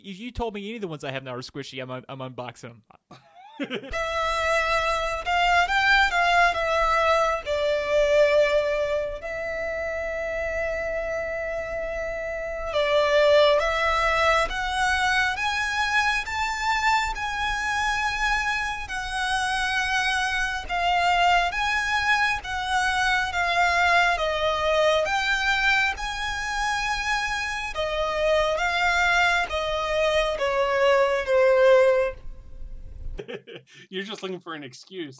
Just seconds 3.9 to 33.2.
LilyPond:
\new Staff \with { instrumentName = "violin" } { \time 4/4 \tempo 4 = 68 e''4. f''8 g''8 f''8 e''4 | d''2 e''2~ | e''2 d''4 e''4 | fis''4 gis''4 a''4 gis''4~ |
gis''4 fis''2 f''4 | gis''4 fis''4 f''4 dis''4 | g''4 gis''2 dis''4 | f''4 dis''4 cis''4 c''4 | }